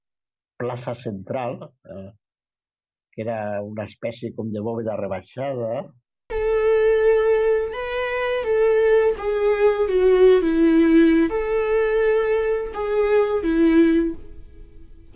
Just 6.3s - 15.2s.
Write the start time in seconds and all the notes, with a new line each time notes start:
6.30 A4
7.73 B4
8.44 A4
9.17 G#4
9.88 F#4
10.41 E4
11.29 A4
12.73 G#4
13.43 E4